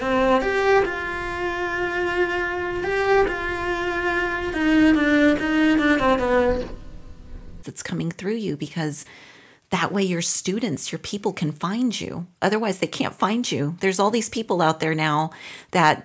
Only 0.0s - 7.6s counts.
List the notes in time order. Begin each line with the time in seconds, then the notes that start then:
0.00 C4
0.41 G4
0.84 F4
2.83 G4
3.27 F4
4.53 D#4
4.94 D4
5.39 D#4
5.78 D4
5.99 C4
6.18 B3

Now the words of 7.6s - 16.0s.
that's coming through you because that way your students, your people can find you. Otherwise, they can't find you. There's all these people out there now that